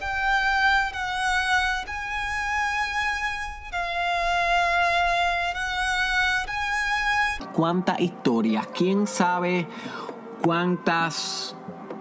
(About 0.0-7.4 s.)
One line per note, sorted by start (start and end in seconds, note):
0.00 0.92 G5
0.92 1.85 F#5
1.87 3.71 G#5
3.71 5.54 F5
5.54 6.46 F#5
6.47 7.39 G#5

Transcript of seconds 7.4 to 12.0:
cuántas historias, quién sabe cuántas